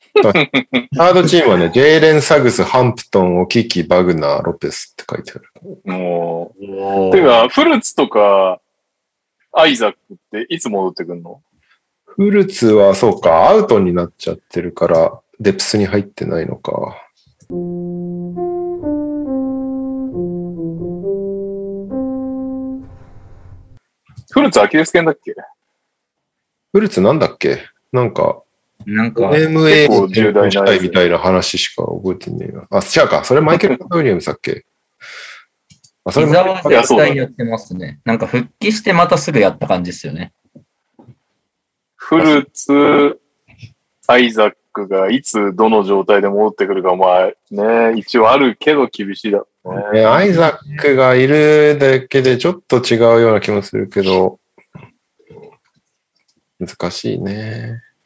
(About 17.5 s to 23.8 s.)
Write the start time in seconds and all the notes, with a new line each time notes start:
17.50 F3
18.36 F4
18.82 D4
19.25 C4
20.13 F3
20.55 E3
20.79 F3
21.02 G3
21.90 C4